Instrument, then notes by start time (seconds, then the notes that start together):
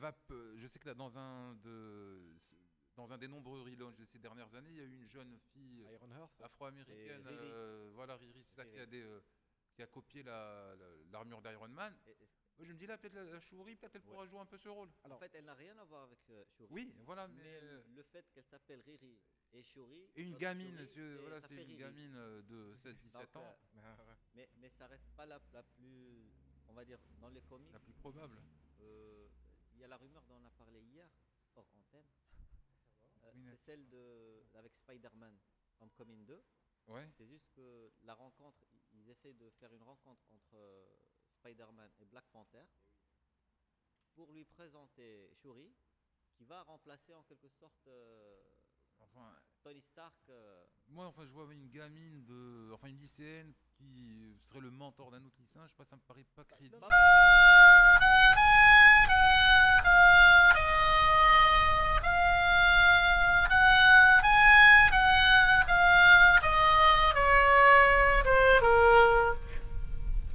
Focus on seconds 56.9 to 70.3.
oboe
56.90 F5
57.99 F#5
58.36 G#5
59.08 F#5
59.83 F5
60.54 D#5
62.02 F5
63.49 F#5
64.22 G#5
64.91 F#5
65.67 F5
66.42 D#5
67.14 C#5
68.24 C5
68.61 A#4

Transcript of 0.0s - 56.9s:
va, je sais que là, dans un de dans un des nombreux relaunchs de ces dernières années, il y a eu une jeune fille afro-américaine, euh, voilà Riri, c'est ça qui a, des, euh, qui a copié la- la- l'armure d'Iron Man. Et- et- Moi, je me dis là, peut-être la, la Shuri, peut-être elle Ouais. pourra jouer un peu ce rôle. Alors, en fait, elle n'a rien à voir avec euh, Shuri. Oui, voilà, mais. mais euh, le fait qu'elle s'appelle Riri et Shuri. Et une gamine, Shuri, c'est- voilà, c'est une Riri. gamine euh, de 16-17 Donc, ans, euh, ouais. mais, mais ça reste pas la, la plus. On va dire, dans les comics, la plus probable. euh, il y a la rumeur dont on a parlé hier, hors antenne. Euh, Oui, c'est celle de, avec Spider-Man Homecoming 2. Ouais. C'est juste que la rencontre, ils essayent de faire une rencontre entre euh, Spider-Man et Black Panther pour lui présenter Shuri, qui va remplacer en quelque sorte euh, Enfin, Tony Stark. euh, moi, enfin, je vois une gamine de, enfin, une lycéenne qui serait le mentor d'un autre lycéen. Je sais pas, ça me paraît pas crédible. pas